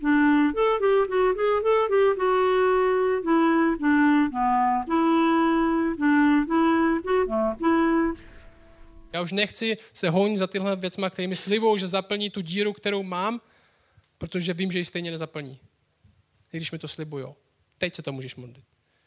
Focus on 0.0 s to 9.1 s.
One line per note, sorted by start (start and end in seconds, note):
0.00 0.54 D4
0.54 0.80 A4
0.80 1.07 G4
1.07 1.34 F#4
1.35 1.62 G#4
1.62 1.88 A4
1.88 2.15 G4
2.16 3.22 F#4
3.22 3.76 E4
3.79 4.30 D4
4.30 4.84 B3
4.87 5.95 E4
5.97 6.46 D4
6.46 7.00 E4
7.03 7.26 F#4
7.26 7.53 A3
7.59 8.14 E4